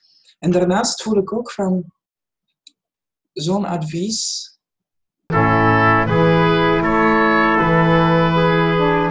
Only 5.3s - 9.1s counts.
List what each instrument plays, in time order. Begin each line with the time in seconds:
5.30 double bass A2, saxophone C#4, trumpet E4, oboe A4
6.06 double bass E3, saxophone E4, trumpet G#4, oboe B4
6.81 double bass A3, trumpet A4, oboe C#5
7.58 double bass E3, oboe B4
8.35 trumpet G#4
8.75 saxophone D4